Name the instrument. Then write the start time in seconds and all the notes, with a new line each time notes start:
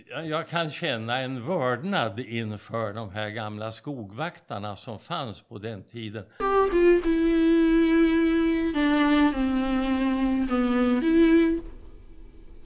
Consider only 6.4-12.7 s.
viola
6.40 G4
6.72 F4
7.04 E4
8.74 D4
9.32 C4
10.48 B3
11.02 E4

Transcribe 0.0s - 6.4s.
jag kan känna en vördnad inför de här gamla skogvaktarna som fanns på den tiden